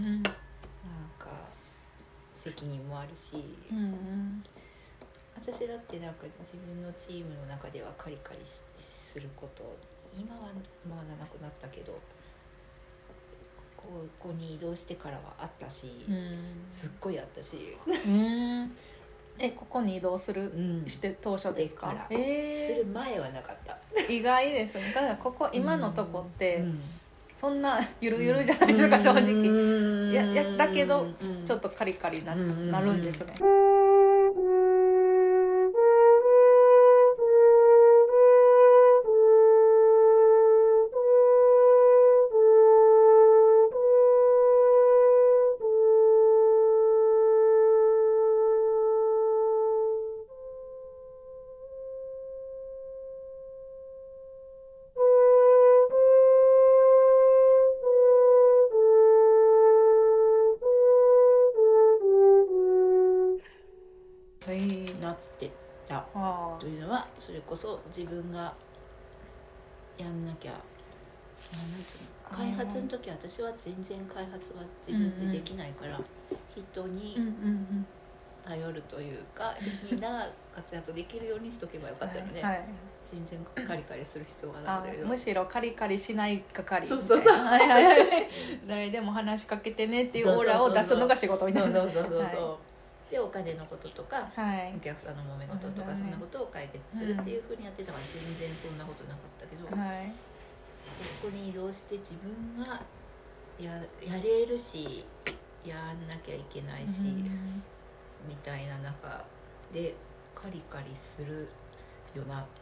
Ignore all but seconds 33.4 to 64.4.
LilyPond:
\new Staff \with { instrumentName = "horn" } { \time 4/4 \tempo 4 = 64 g'4 fis'4. ais'8 b'4 | ais'4 b'4 a'2 | b'4. a'4. b'4~ | b'4 a'2.~ |
a'2 c''2~ | c''2. b'4 | c''2 b'4 a'4~ | a'4 b'4 a'8 g'8 fis'4 | }